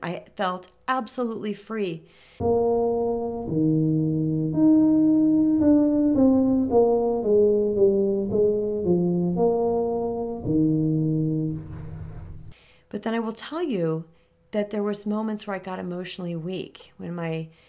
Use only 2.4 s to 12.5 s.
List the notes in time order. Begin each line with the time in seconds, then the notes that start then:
2.40 A#3
3.48 D#3
4.53 D#4
5.60 D4
6.15 C4
6.70 A#3
7.22 G#3
7.75 G3
8.30 G#3
8.84 F3
9.36 A#3
10.45 D#3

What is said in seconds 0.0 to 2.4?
I felt absolutely free.